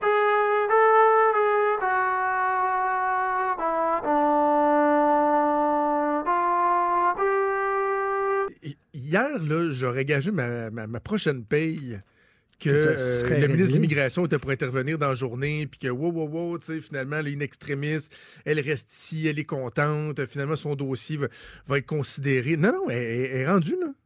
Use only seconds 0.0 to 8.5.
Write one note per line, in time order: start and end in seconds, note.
0.01 0.69 G#4
0.69 1.34 A4
1.34 1.78 G#4
1.81 3.58 F#4
3.58 4.03 E4
4.03 6.25 D4
6.25 7.15 F4
7.17 8.48 G4